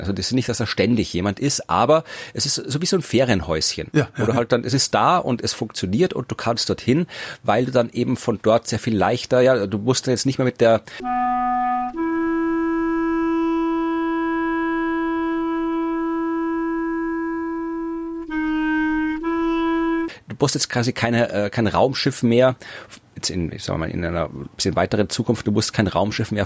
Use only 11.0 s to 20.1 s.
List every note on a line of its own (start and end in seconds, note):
11.00 11.91 B3
11.93 18.27 E4
18.27 19.18 D#4
19.20 20.08 E4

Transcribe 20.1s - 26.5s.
du musst jetzt quasi keine, äh, kein Raumschiff mehr jetzt in, ich sag mal, in einer bisschen weiteren Zukunft, du musst kein Raumschiff mehr